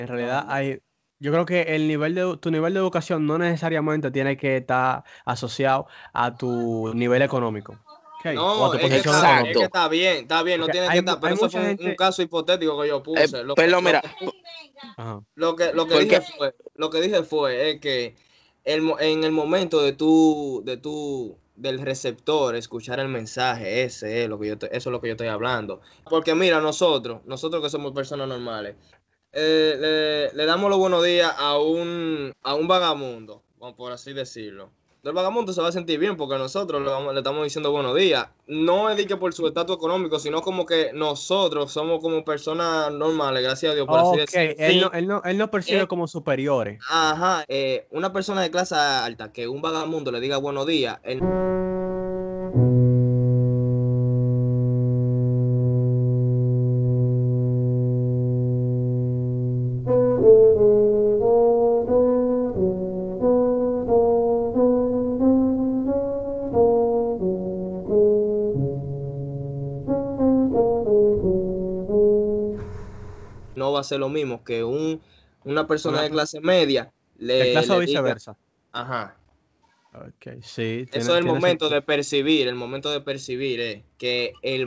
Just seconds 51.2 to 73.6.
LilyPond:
\new Staff \with { instrumentName = "tuba" } { \time 4/4 \tempo 4 = 90 fis2 b,2~ | b,1~ | b,1~ | b,4 b8 a8 gis4 ais4 |
b4 fis4 b4 ais4 | b4 c'4 cis'4 ais4 | fis4 gis4 cis2 | cis'8 c'8 ais8 gis8 fis4 gis4 | }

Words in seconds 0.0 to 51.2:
En realidad hay, yo creo que el nivel de, tu nivel de educación no necesariamente tiene que estar asociado a tu nivel económico. ¿Ok? O a No, tu es que, está, es que está bien, está bien, no tiene que estar, pero eso fue un, caso hipotético que yo puse. Eh, Lo que- pero lo mira, Ajá. Lo que, lo que dije fue, lo que dije fue es que el, en el momento de tu, de tu, del receptor, escuchar el mensaje, ese es lo que yo eso es lo que yo estoy hablando. Porque mira, nosotros, nosotros que somos personas normales, eh, le, le, damos los buenos días a un, a un vagamundo, por así decirlo el vagamundo se va a sentir bien porque nosotros le, estamos diciendo buenos días. No es de que por su estatus económico, sino como que nosotros somos como personas normales, gracias a Dios, por así decirlo. Él, no, él, no, él no percibe eh, como superiores. Ajá, eh, una persona de clase alta que un vagamundo le diga buenos días, él